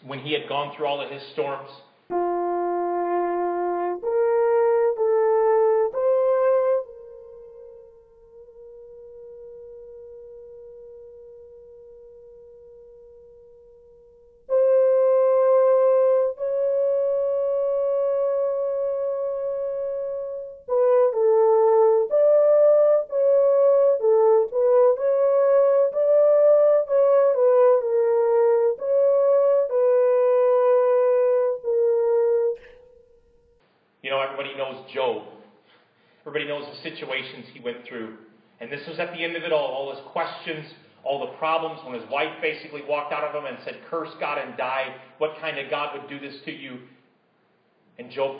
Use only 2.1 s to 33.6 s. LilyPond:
\new Staff \with { instrumentName = "horn" } { \time 4/4 \tempo 4 = 63 f'2 ais'4 a'4 | c''4 ais'2.~ | ais'1~ | ais'4 c''2 cis''4~ |
cis''2.~ cis''8 b'8 | a'4 d''4 cis''4 a'8 b'8 | cis''4 d''4 cis''8 b'8 ais'4 | cis''4 b'2 ais'4 | }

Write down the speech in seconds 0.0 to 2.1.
when he had gone through all of his storms.